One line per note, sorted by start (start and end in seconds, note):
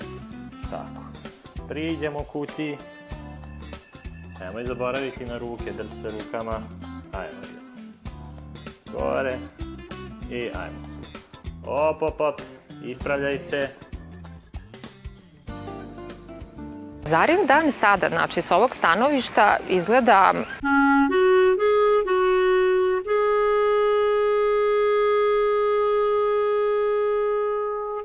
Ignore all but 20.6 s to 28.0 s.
20.62 21.09 C#4
21.09 21.56 F#4
21.56 22.04 G#4
22.04 23.01 F#4
23.04 28.04 G#4